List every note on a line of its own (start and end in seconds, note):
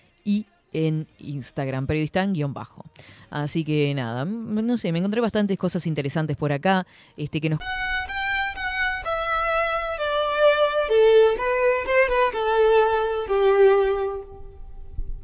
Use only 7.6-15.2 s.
7.60 8.07 F#5
8.08 8.55 G5
8.55 9.02 F#5
9.04 9.98 E5
9.98 10.89 D5
10.89 11.36 A4
11.38 11.85 B4
11.85 12.09 C5
12.09 12.32 B4
12.32 13.27 A4
13.27 14.21 G4